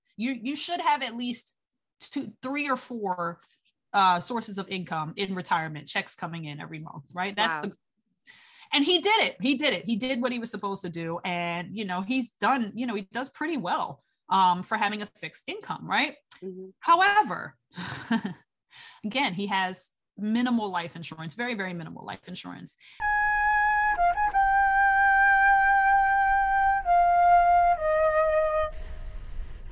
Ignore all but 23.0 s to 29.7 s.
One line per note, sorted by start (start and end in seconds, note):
23.00 23.95 G#5
23.96 24.12 F5
24.14 24.30 G#5
24.32 26.84 G5
26.84 27.77 F5
27.77 28.71 D#5